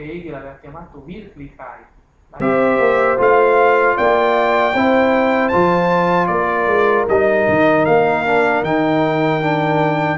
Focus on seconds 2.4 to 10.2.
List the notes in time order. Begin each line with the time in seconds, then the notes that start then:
2.40 C4 G4 C5 E5
2.79 A#3
3.17 A3 F4 F5
3.96 A#3 D5 G5
4.73 C4 E4 C5
5.48 F3 F4 A5
6.27 A#3 A#4 D5
6.66 G#3
7.08 G3 D#4 D#5
7.48 D#3
7.85 A#3 F5
8.25 D4
8.62 D#3 D#4 G5
9.41 D4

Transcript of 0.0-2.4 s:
Hegel aveva chiamato Wirklichkeit, la